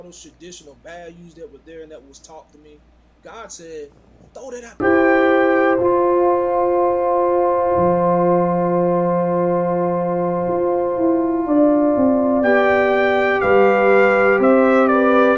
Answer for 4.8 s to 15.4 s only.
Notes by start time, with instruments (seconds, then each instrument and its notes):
4.80 tuba E4, trombone G4, horn C5, trumpet G5
5.78 tuba F4, trombone F4, trumpet A5
7.76 tuba F3
10.47 tuba F4
10.96 tuba E4
11.46 tuba D4, horn D5
11.96 tuba C4
12.41 tuba B3, trombone G4, trumpet G5
13.40 tuba G3, horn B4, trumpet F5
14.39 tuba C4, horn C5, trumpet E5
14.87 horn B4, trumpet D5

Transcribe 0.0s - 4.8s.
those traditional values that were there and that was taught to me. God said, throw that out